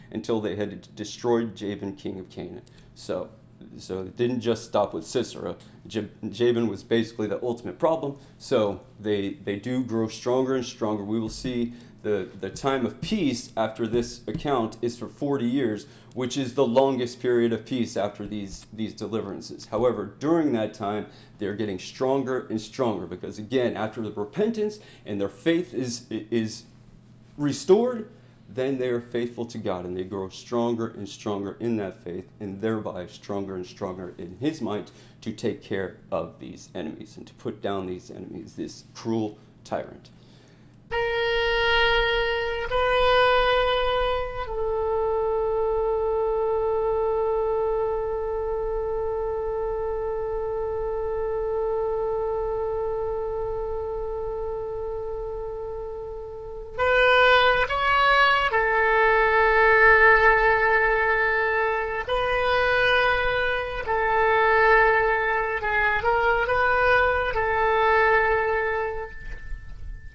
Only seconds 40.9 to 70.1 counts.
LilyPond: \new Staff \with { instrumentName = "oboe" } { \time 4/4 \tempo 4 = 68 ais'2 b'2 | a'1~ | a'1~ | a'1~ |
a'2 b'4 cis''4 | a'1 | b'2 a'2 | gis'8 ais'8 b'4 a'2 | }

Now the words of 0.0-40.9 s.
until they had destroyed Jabin, king of Canaan. So, so it didn't just stop with Sisera. Jabin was basically the ultimate problem. So they they do grow stronger and stronger. We will see the, the time of peace after this account is for 40 years, which is the longest period of peace after these, these deliverances. However, during that time, they're getting stronger and stronger because, again, after the repentance and their faith is, is restored, then they are faithful to God and they grow stronger and stronger in that faith and thereby stronger and stronger in His might to take care of these enemies and to put down these enemies, this cruel tyrant